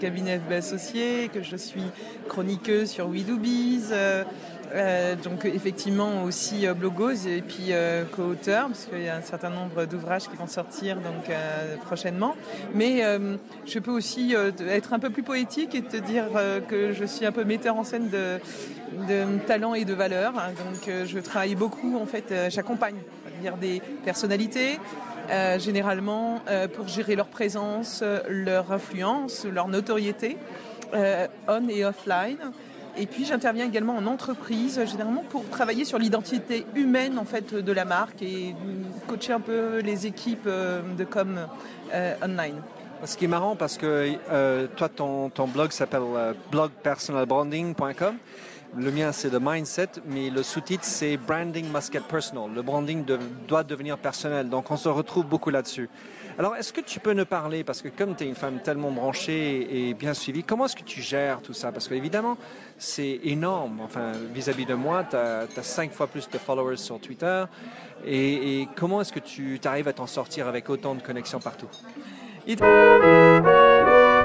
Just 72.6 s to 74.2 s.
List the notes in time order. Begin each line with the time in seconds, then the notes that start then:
72.60 G#3 D#4 G#4 B4
72.79 A#4
72.99 E3 G#4 B4 E5
73.43 A#3 F#4 C#5
73.84 B3 B4 D5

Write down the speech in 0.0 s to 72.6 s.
cabinet FB Associé, que je suis chroniqueuse sur WeDoBiz, euh, euh, donc effectivement aussi euh, blogueuse et puis euh, co-auteur parce qu'il y a un certain nombre d'ouvrages qui vont sortir donc euh, prochainement. Mais je peux aussi être un peu plus poétique et te dire que je suis un peu metteur en scène de, de talent et de valeur. Donc je travaille beaucoup en fait, j'accompagne dire des personnalités. Euh, généralement euh, pour gérer leur présence, leur influence, leur notoriété, euh, on et offline. Et puis j'interviens également en entreprise, généralement pour travailler sur l'identité humaine en fait de la marque et coacher un peu les équipes euh, de com euh, online. Ce qui est marrant parce que euh, toi ton, blog s'appelle euh, blogpersonalbranding.com. Le mien c'est The Mindset, mais le sous-titre c'est Branding Must Get Personal. Le branding doit devenir personnel. Donc on se retrouve beaucoup là-dessus. Alors, est-ce que tu peux nous parler, parce que comme tu es une femme tellement branchée et bien suivie, comment est-ce que tu gères tout ça? Parce qu'évidemment, c'est énorme. Enfin, vis-à-vis de moi, tu as, cinq fois plus de followers sur Twitter. Et, et comment est-ce que tu arrives à t'en sortir avec autant de connexions partout? Il